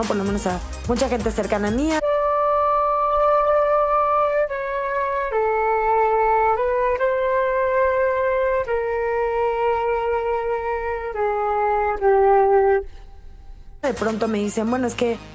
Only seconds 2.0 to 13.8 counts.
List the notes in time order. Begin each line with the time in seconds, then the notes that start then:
2.00 D5
4.48 C#5
5.31 A4
6.56 B4
6.98 C5
8.66 A#4
11.14 G#4
12.00 G4